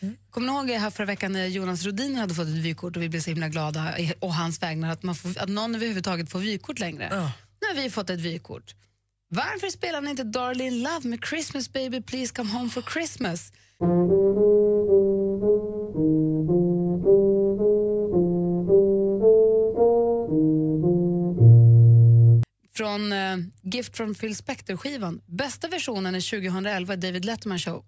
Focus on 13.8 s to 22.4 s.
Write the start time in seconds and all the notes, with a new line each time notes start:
13.81 F3
14.08 G3
14.34 G#3
14.87 G3
15.40 G#3
15.94 D#3
16.47 F3
17.04 G3
17.57 G#3
18.12 F3
18.67 G3
19.20 A3
19.76 A#3
20.27 D#3
20.81 F3
21.38 A#2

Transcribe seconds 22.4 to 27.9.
Från eh, Gift from Phil Spector-skivan. Bästa versionen är 2011, David Letterman show.